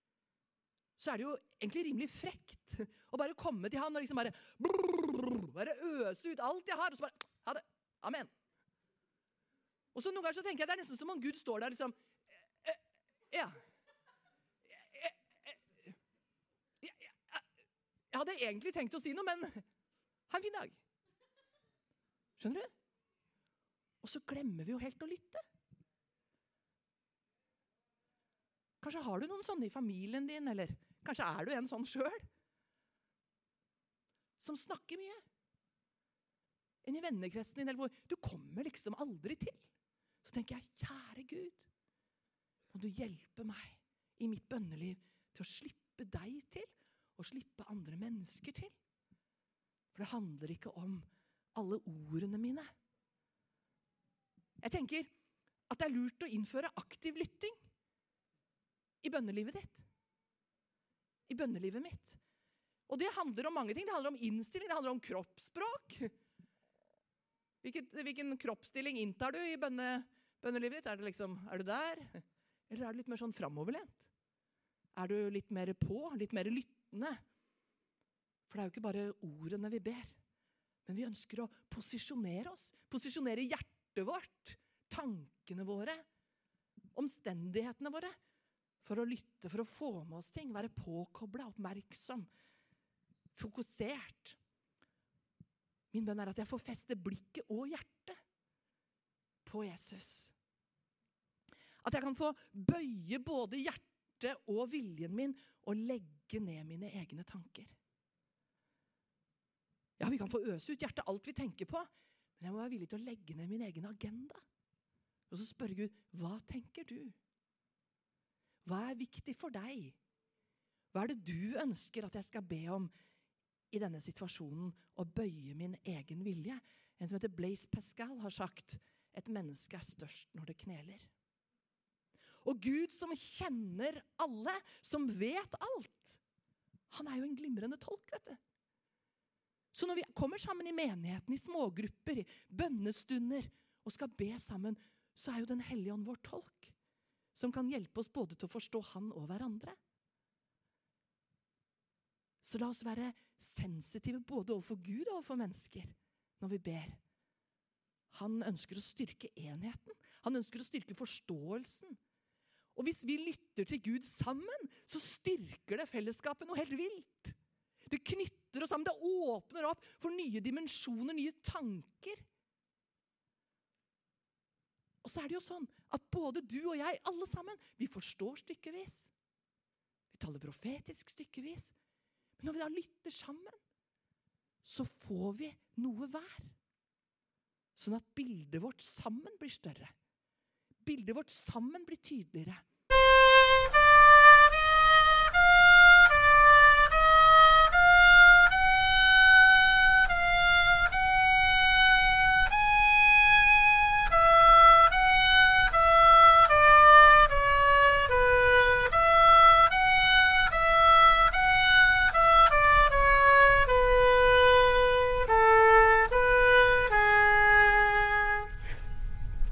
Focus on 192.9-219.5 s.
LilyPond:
\new Staff \with { instrumentName = "oboe" } { \time 4/4 \tempo 4 = 75 c''4 d''4 dis''4 f''4 | d''4 dis''4 f''4 fis''4~ | fis''4 f''4 fis''2 | gis''2 e''4 fis''4 |
e''4 d''4 cis''4 b'4 | e''4 fis''4 e''4 fis''4 | e''8 d''8 cis''4 b'2 | a'4 b'4 gis'2 | }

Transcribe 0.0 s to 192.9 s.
Så er det jo egentlig rimelig frekt å bare komme til han og liksom bare Bare øse ut alt jeg har, og så bare Ha det. Amen. Og så Noen ganger så tenker jeg det er nesten som om Gud står der liksom eh, eh, Ja. Jeg hadde egentlig tenkt å si noe, men ha en fin dag. Skjønner du? Og så glemmer vi jo helt å lytte. Kanskje har du noen sånne i familien din, eller kanskje er du en sånn sjøl. Som snakker mye. En i vennekretsen din, eller hvor Du kommer liksom aldri til. Så tenker jeg, kjære Gud, må du hjelpe meg i mitt bønneliv til å slippe deg til og slippe andre mennesker til. For det handler ikke om alle ordene mine. Jeg tenker at det er lurt å innføre aktiv lytting i bønnelivet ditt. I bønnelivet mitt. Og det handler om mange ting. Det handler om innstilling, det handler om kroppsspråk. Hvilket, hvilken kroppsstilling inntar du i bønne, bønnelivet ditt? Er, det liksom, er du der? Eller er du litt mer sånn framoverlent? Er du litt mer på? Litt mer lyttende? For det er jo ikke bare ordene vi ber. Men vi ønsker å posisjonere oss. Posisjonere hjertet vårt, tankene våre, omstendighetene våre. For å lytte, for å få med oss ting. Være påkobla, oppmerksom, fokusert. Min bønn er at jeg får feste blikket og hjertet på Jesus. At jeg kan få bøye både hjertet og viljen min og legge ned mine egne tanker. Ja, Vi kan få øse ut hjertet alt vi tenker på, men jeg må være villig til å legge ned min egen agenda. Og så spørre Gud, hva tenker du? Hva er viktig for deg? Hva er det du ønsker at jeg skal be om i denne situasjonen å bøye min egen vilje. En som heter Blaise Pascal, har sagt et menneske er størst når det kneler. Og Gud som kjenner alle, som vet alt, han er jo en glimrende tolk. vet du. Så når vi kommer sammen i menigheten, i smågrupper, i bønnestunder og skal be sammen, så er jo Den hellige ånd vår tolk, som kan hjelpe oss både til å forstå Han og hverandre. Så la oss være sensitive både overfor Gud og overfor mennesker når vi ber. Han ønsker å styrke enheten. Han ønsker å styrke forståelsen. Og hvis vi lytter til Gud sammen, så styrker det fellesskapet noe helt vilt. Det knytter oss sammen, det åpner opp for nye dimensjoner, nye tanker. Og så er det jo sånn at både du og jeg, alle sammen, vi forstår stykkevis. Vi taler profetisk stykkevis. Når vi da lytter sammen, så får vi noe hver. Sånn at bildet vårt sammen blir større. Bildet vårt sammen blir tydeligere.